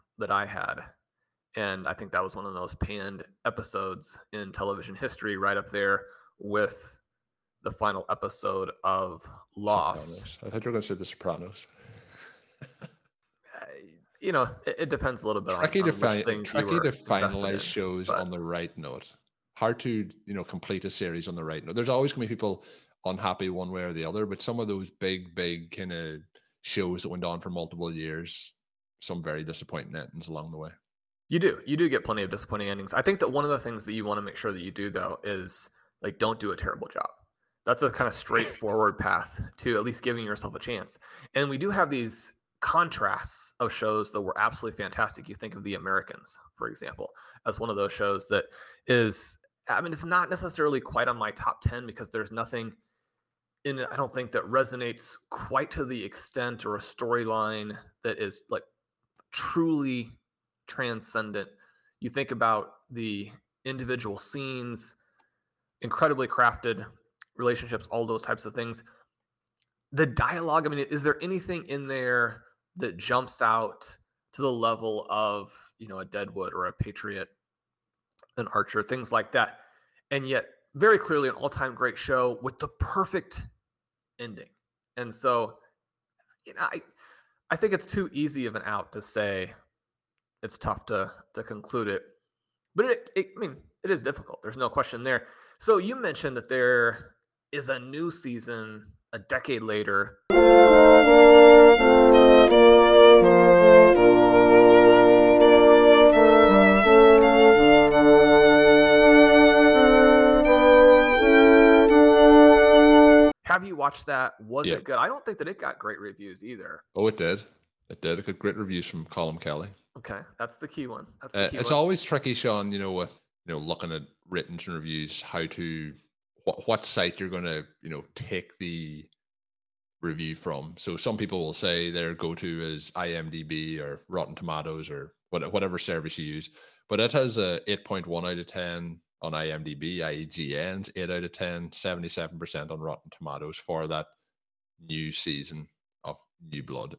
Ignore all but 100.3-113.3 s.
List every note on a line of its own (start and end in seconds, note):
100.30 101.05 A3
100.30 100.67 F4
100.30 101.05 C5
100.30 102.11 F5
100.67 101.02 D#4
101.02 101.77 A#3
101.02 101.74 D4
101.02 101.79 A#4
101.77 102.48 A3
101.77 102.50 C4
101.77 106.13 F4
102.13 102.49 D#5
102.48 103.20 A#3
102.48 103.57 A#3
102.48 103.22 D5
103.20 103.92 F3
103.20 103.95 C5
103.57 103.94 A3
103.95 105.38 A#2
103.95 106.83 D4
103.95 105.39 A#4
105.38 106.10 A#3
105.38 106.12 D5
106.12 106.47 A3
106.12 106.82 A#4
106.12 107.20 E5
106.47 106.83 G3
106.82 107.55 A3
106.82 107.55 C#4
106.82 110.44 A4
107.21 107.90 F5
107.55 109.00 D3
107.55 111.16 D4
107.90 110.43 F#5
109.00 109.72 D4
109.72 110.44 C4
110.43 111.17 B3
110.43 111.16 B4
110.43 111.88 G5
111.16 111.88 C#4
111.16 111.89 E4
111.16 113.32 A4
111.88 113.32 D4
111.88 113.32 F#5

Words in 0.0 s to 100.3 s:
that I had. And I think that was one of the most panned episodes in television history, right up there with the final episode of Lost. Sopranos. I thought you were going to say The Sopranos. Uh, you know, it, it depends a little bit on, tricky on to things you tricky to finalize in, shows but- on the right note hard to you know complete a series on the right note there's always going to be people unhappy one way or the other but some of those big big kind of shows that went on for multiple years some very disappointing endings along the way You do. You do get plenty of disappointing endings. I think that one of the things that you want to make sure that you do though is like don't do a terrible job. That's a kind of straightforward path to at least giving yourself a chance. And we do have these contrasts of shows that were absolutely fantastic. You think of The Americans, for example, as one of those shows that is I mean it's not necessarily quite on my top 10 because there's nothing in it I don't think that resonates quite to the extent or a storyline that is like truly transcendent. You think about the individual scenes, incredibly crafted relationships, all those types of things. The dialogue, I mean, is there anything in there that jumps out to the level of, you know, a Deadwood or a Patriot, an Archer, things like that? And yet, very clearly, an all time great show with the perfect ending. And so, you know, I, I think it's too easy of an out to say it's tough to to conclude it. But it, it I mean, it is difficult. There's no question there. So you mentioned that there is a new season a decade later.